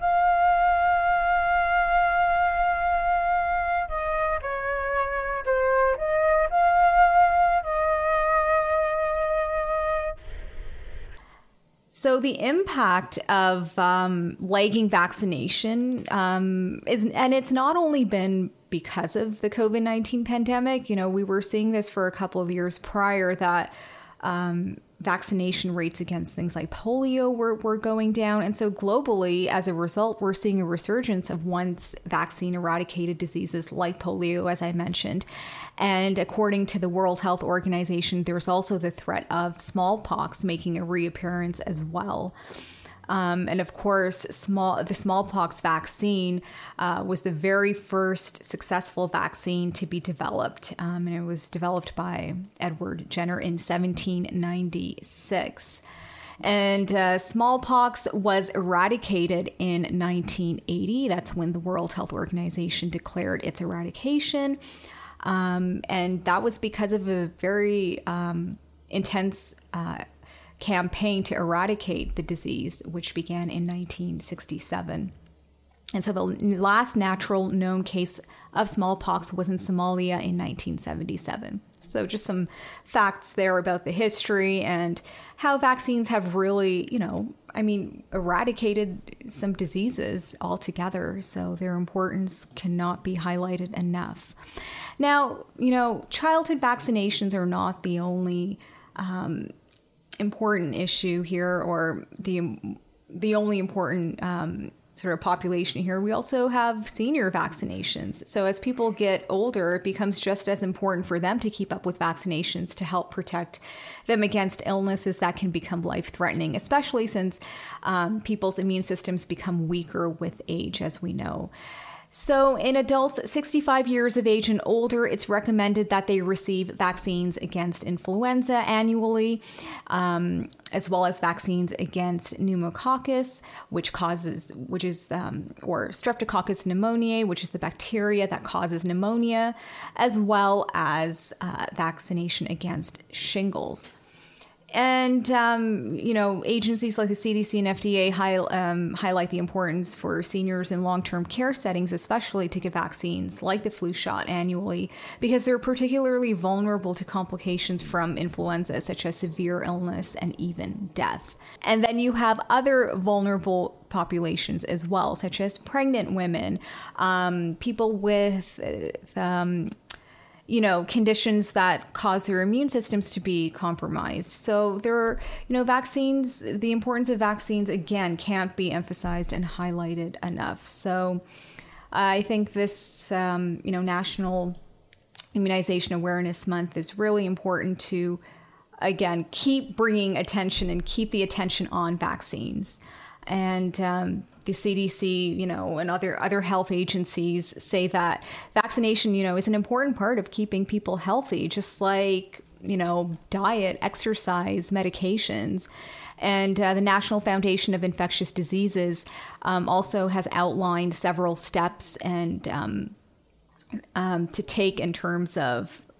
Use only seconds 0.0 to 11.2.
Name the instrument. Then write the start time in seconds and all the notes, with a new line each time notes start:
flute
0.00 F5
3.88 D#5
4.42 C#5
5.45 C5
5.97 D#5
6.49 F5
7.63 D#5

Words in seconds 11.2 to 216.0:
So the impact of um, lagging vaccination um, is, and it's not only been because of the COVID nineteen pandemic. You know, we were seeing this for a couple of years prior that um, vaccination rates against things like polio were, were going down. And so, globally, as a result, we're seeing a resurgence of once vaccine eradicated diseases like polio, as I mentioned. And according to the World Health Organization, there's also the threat of smallpox making a reappearance as well. Um, and of course, small the smallpox vaccine uh, was the very first successful vaccine to be developed, um, and it was developed by Edward Jenner in 1796. And uh, smallpox was eradicated in 1980. That's when the World Health Organization declared its eradication. Um, and that was because of a very um, intense uh, campaign to eradicate the disease, which began in 1967. And so the last natural known case of smallpox was in Somalia in 1977. So just some facts there about the history and how vaccines have really, you know, I mean, eradicated some diseases altogether. So their importance cannot be highlighted enough. Now, you know, childhood vaccinations are not the only um, important issue here, or the the only important um, sort of population here. We also have senior vaccinations. So as people get older, it becomes just as important for them to keep up with vaccinations to help protect them against illnesses that can become life threatening, especially since um, people's immune systems become weaker with age, as we know. So, in adults 65 years of age and older, it's recommended that they receive vaccines against influenza annually, um, as well as vaccines against pneumococcus, which causes, which is, um, or streptococcus pneumoniae, which is the bacteria that causes pneumonia, as well as uh, vaccination against shingles. And, um, you know, agencies like the CDC and FDA high, um, highlight the importance for seniors in long term care settings, especially to get vaccines like the flu shot annually, because they're particularly vulnerable to complications from influenza, such as severe illness and even death. And then you have other vulnerable populations as well, such as pregnant women, um, people with. Um, you know, conditions that cause their immune systems to be compromised. So there are, you know, vaccines, the importance of vaccines, again, can't be emphasized and highlighted enough. So I think this, um, you know, National Immunization Awareness Month is really important to, again, keep bringing attention and keep the attention on vaccines. And, um, the CDC, you know, and other other health agencies say that vaccination, you know, is an important part of keeping people healthy, just like you know, diet, exercise, medications. And uh, the National Foundation of Infectious Diseases um, also has outlined several steps and um, um, to take in terms of